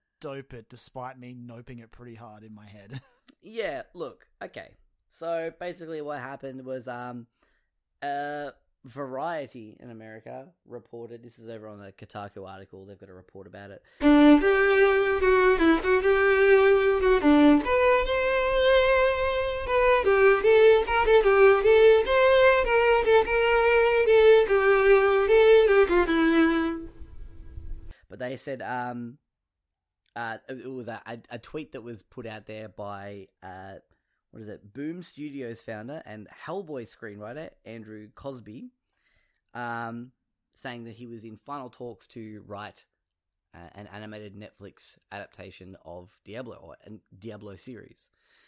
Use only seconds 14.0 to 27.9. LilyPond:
\new Staff \with { instrumentName = "violin" } { \time 4/4 \tempo 4 = 149 d'4 g'2 fis'4 | e'8 fis'8 g'2~ g'8 fis'8 | d'4 b'4 c''2~ | c''2 b'4 g'4 |
a'4 ais'8 a'8 g'4 a'4 | c''4. ais'4 a'8 ais'4~ | ais'4 a'4 g'2 | a'4 g'8 f'8 e'2 | }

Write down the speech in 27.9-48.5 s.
But they said um uh it was a, a, tweet that was put out there by uh what is it, Boom Studios founder and Hellboy screenwriter Andrew Cosby, um, saying that he was in final talks to write uh, an animated Netflix adaptation of Diablo or a Diablo series.